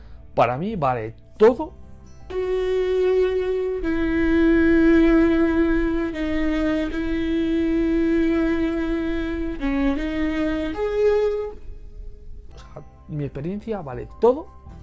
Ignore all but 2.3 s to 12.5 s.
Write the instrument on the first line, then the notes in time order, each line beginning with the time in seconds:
viola
2.30 F#4
3.82 E4
6.13 D#4
6.91 E4
9.59 C#4
9.96 D#4
10.74 G#4